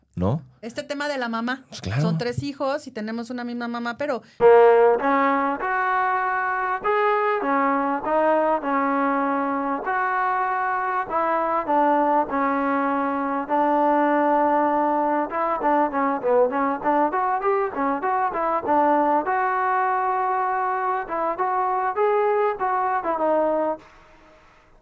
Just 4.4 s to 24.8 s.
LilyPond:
\new Staff \with { instrumentName = "trombone" } { \time 4/4 \tempo 4 = 99 ais4 cis'4 fis'2 | gis'4 cis'4 dis'4 cis'4~ | cis'4 fis'2 e'4 | d'4 cis'2 d'4~ |
d'2 e'8 d'8 cis'8 b8 | cis'8 d'8 fis'8 g'8 cis'8 fis'8 e'8 d'8~ | d'8 fis'2. e'8 | fis'4 gis'4 fis'8. e'16 dis'4 | }